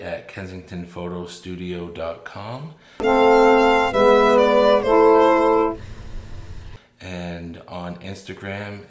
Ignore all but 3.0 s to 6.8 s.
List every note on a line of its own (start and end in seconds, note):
3.00 3.91 A3
3.00 3.93 C4
3.00 3.91 A4
3.00 3.93 F5
3.91 4.83 G#3
3.91 4.84 B3
3.91 4.82 B4
3.91 4.37 E5
4.37 4.82 D5
4.82 5.74 A3
4.82 5.76 E4
4.82 5.73 A4
4.82 5.73 C5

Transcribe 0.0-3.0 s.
at kensingtonphotostudio.com